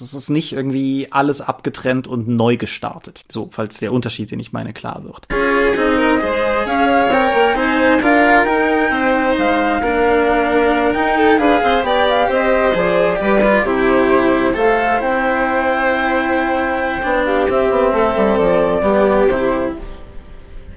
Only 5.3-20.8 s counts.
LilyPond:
<<
  \new Staff \with { instrumentName = "flute" } { \time 4/4 \tempo 4 = 133 cis''4 dis''2 f''4 | g''4 gis''4 f''4 g''4~ | g''4 f''2.~ | f''8 g''4 f''4 g''8 f''8 dis''8~ |
dis''8 d''2 c''4.~ | c''8 f''4 g''2~ g''8~ | g''2~ g''8 f''8 e''4~ | e''4 d''2 c''4 | }
  \new Staff \with { instrumentName = "violin" } { \time 4/4 gis'4. ais'8 c''4 cis''4~ | cis''4 c''4 ais'2 | c''2 ais'2~ | ais'4 a'8 b'8 c''8 d''4 c''8~ |
c''4. b'4 g'4.~ | g'8 c''2.~ c''8~ | c''2~ c''8 g'4. | a'2 g'2 | }
  \new Staff \with { instrumentName = "cello" } { \time 4/4 f'4 dis'4 gis'2 | ais'4 dis'4 f'4 dis'4~ | dis'2 d'2~ | d'8 dis'4 gis'4 g'4.~ |
g'8 gis'4 g'8 f'8 e'4.~ | e'8 a'4 e'2~ e'8~ | e'2 d'4 c'4~ | c'2 b4 e'4 | }
  \new Staff \with { instrumentName = "bassoon" } { \time 4/4 cis'4 c'4 gis4 cis'4 | c'8 ais8 c'4 d'4 dis'4 | c'4 gis4 ais2~ | ais8 dis'4 d'8 c'8 b4 c'8~ |
c'8 f4 g4 c4.~ | c8 a4 c'2~ c'8~ | c'2 b4 c'8 b8 | a8 g8 f4 g4 c4 | }
>>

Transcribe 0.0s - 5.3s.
Es ist nicht irgendwie alles abgetrennt und neu gestartet. So, falls der Unterschied, den ich meine, klar wird.